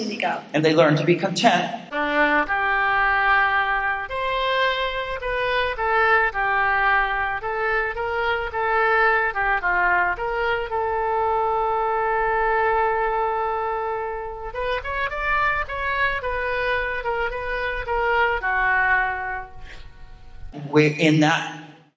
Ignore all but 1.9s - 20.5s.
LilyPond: \new Staff \with { instrumentName = "oboe" } { \time 4/4 \tempo 4 = 109 d'4 g'2. | c''2 b'4 a'4 | g'2 a'4 ais'4 | a'4. g'8 f'4 ais'4 |
a'1~ | a'2. b'8 cis''8 | d''4 cis''4 b'4. ais'8 | b'4 ais'4 fis'2 | }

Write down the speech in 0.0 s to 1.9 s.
indicado. And they learn to be content